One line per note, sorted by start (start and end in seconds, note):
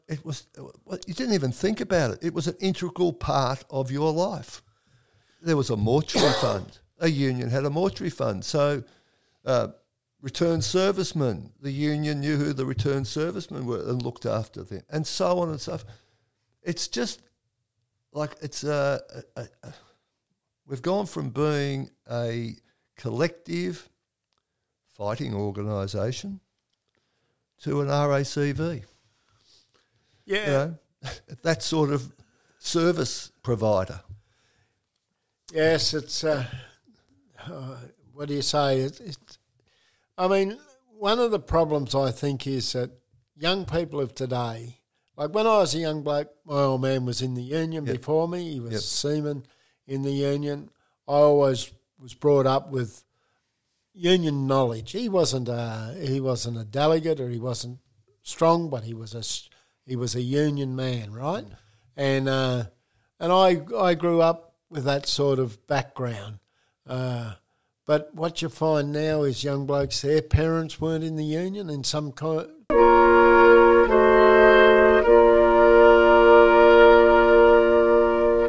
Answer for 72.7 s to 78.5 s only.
72.70 73.85 A#3
72.70 73.87 F4
72.70 73.85 C#5
72.76 73.89 A#4
73.85 75.01 A3
73.85 75.02 F#4
73.85 75.02 C5
73.85 75.03 D#5
75.02 78.48 A#3
75.02 78.48 F4
75.02 78.48 A#4
75.02 78.48 D5